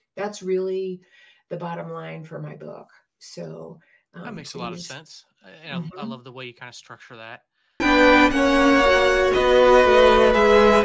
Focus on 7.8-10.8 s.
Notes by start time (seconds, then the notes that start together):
7.80 B3 D4 B4 G5
8.31 A#3 C#4 C#5 F#5
8.85 F#4
9.33 B3 B4 D#5
9.84 A3
10.33 G#3 G#4 E5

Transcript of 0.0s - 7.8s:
That's really the bottom line for my book. So um, That makes a lot of sense. And I, I Mhm. love the way you kind of structure that.